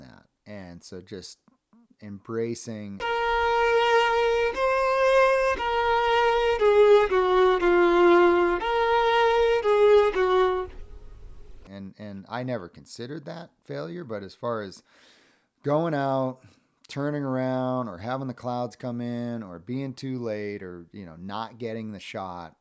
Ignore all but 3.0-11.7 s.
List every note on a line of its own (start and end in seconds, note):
3.00 4.53 A#4
4.54 5.56 C5
5.57 6.58 A#4
6.58 7.09 G#4
7.10 7.60 F#4
7.60 8.60 F4
8.60 9.61 A#4
9.61 10.12 G#4
10.15 10.65 F#4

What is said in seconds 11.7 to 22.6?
and and I never considered that failure, but as far as going out, turning around or having the clouds come in or being too late or you know not getting the shot.